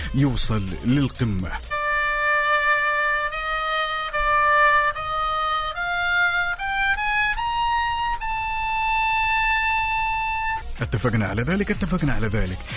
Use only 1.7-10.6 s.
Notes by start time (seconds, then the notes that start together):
1.70 D5
3.30 D#5
4.12 D5
4.94 D#5
5.74 F5
6.58 G5
6.96 G#5
7.36 A#5
8.20 A5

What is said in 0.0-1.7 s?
يوصل للقمة.